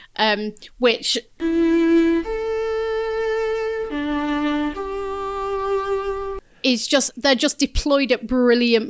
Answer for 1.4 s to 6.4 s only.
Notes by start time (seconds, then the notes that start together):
1.40 E4
2.24 A4
3.90 D4
4.75 G4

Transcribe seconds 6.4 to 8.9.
is just they're just deployed at brilliant